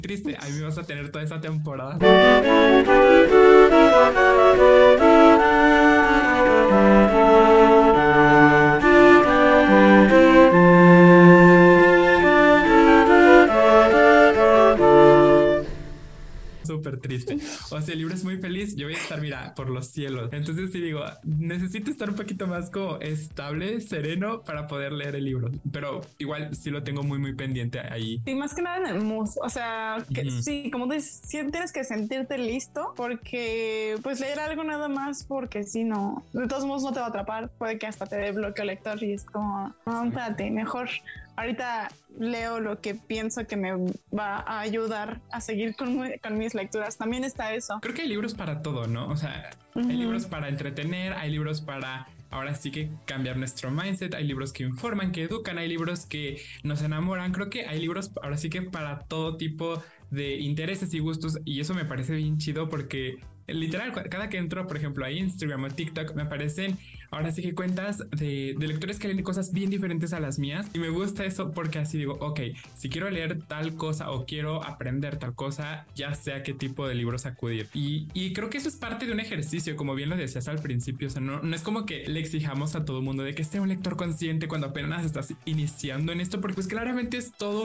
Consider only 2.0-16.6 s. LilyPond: <<
  \new Staff \with { instrumentName = "clarinet" } { \time 4/4 \tempo 4 = 141 d''4 cis''4 b'4 a'4 | e''4 fis''8 e''8 d''4 e''4 | fis''2. e''4~ | e''2 fis''2 |
a''4 g''2. | a''1~ | a''4. g''8 f''4 e''4 | f''4 e''4 d''2 | }
  \new Staff \with { instrumentName = "saxophone" } { \time 4/4 fis'4 e'8 fis'8 g'4 fis'4 | ais'8 b'8 cis''4 b'4 a'4~ | a'2 b'2 | a'1 |
d''2 b'4 c''4~ | c''1 | d''4 a'4. b'8 cis''4 | d''4 cis''4 a'2 | }
  \new Staff \with { instrumentName = "viola" } { \time 4/4 a8 b8 cis'4 d'8 e'8 fis'4 | e'8 g'8 fis'2 e'4 | d'1 | cis'2 d'2 |
f'4 d'2 e'4 | f'1~ | f'4 e'4 f'4 a'4~ | a'4. g'8 f'2 | }
  \new Staff \with { instrumentName = "cello" } { \time 4/4 fis8 gis8 a4 b8 cis'8 d'4 | cis'8 b8 ais4 b4 cis'4 | d'4. cis'8 b8 a8 g4 | a2 d2 |
d'4 b4 g4 c'4 | f2. f'4 | d'4 cis'4 d'4 a4 | d'4 a4 d2 | }
>>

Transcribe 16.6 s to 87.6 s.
súper triste. O si el libro es muy feliz, yo voy a estar, mira, por los cielos. Entonces, si digo, necesito estar un poquito más como estable, sereno para poder leer el libro. Pero igual sí lo tengo muy, muy pendiente ahí. Sí, más que nada en el mood. O sea, que, sí, como dices, tienes que sentirte listo porque, pues, leer algo nada más porque si no, de todos modos no te va a atrapar. Puede que hasta te dé bloqueo lector y es como, no, espérate, mejor ahorita leo lo que pienso que me va a ayudar a seguir con, mis lecturas. También está eso. Creo que hay libros para todo, ¿no? O sea, hay libros para entretener, hay libros para ahora sí que cambiar nuestro mindset, hay libros que informan, que educan, hay libros que nos enamoran, creo que hay libros ahora sí que para todo tipo de intereses y gustos y eso me parece bien chido porque literal, cada que entro, por ejemplo, a Instagram o TikTok, me aparecen ahora sí que cuentas de, lectores que leen cosas bien diferentes a las mías. Y me gusta eso porque así digo, ok, si quiero leer tal cosa o quiero aprender tal cosa, ya sé qué tipo de libros acudir. Y, y creo que eso es parte de un ejercicio, como bien lo decías al principio. O sea, no, no es como que le exijamos a todo el mundo de que sea un lector consciente cuando apenas estás iniciando en esto, porque pues claramente es todo